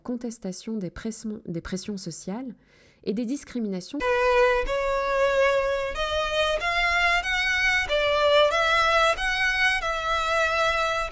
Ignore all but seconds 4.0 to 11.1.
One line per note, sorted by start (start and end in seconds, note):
4.00 4.64 B4
4.66 5.94 C#5
5.94 6.59 D#5
6.60 7.23 F5
7.23 7.87 F#5
7.89 8.50 D5
8.50 9.15 E5
9.17 9.81 F#5
9.81 11.10 E5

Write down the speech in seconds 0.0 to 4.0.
contestation des pressions, sociales et des discriminations